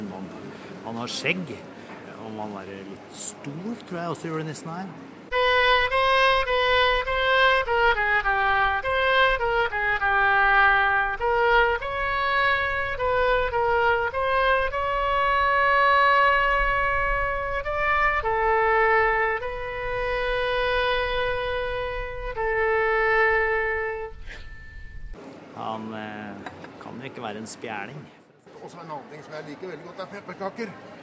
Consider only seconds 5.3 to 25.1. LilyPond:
\new Staff \with { instrumentName = "oboe" } { \time 4/4 \tempo 4 = 102 b'4 c''4 b'4 c''4 | ais'8 gis'8 g'4 c''4 ais'8 gis'8 | g'2 ais'4 cis''4~ | cis''4 b'4 ais'4 c''4 |
cis''1~ | cis''4 d''4 a'2 | b'1~ | b'4 a'2. | }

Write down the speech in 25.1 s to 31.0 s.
Han eh, kan jo ikke være en spjæling. Og så en annen ting som jeg liker veldig godt, er pepperkaker.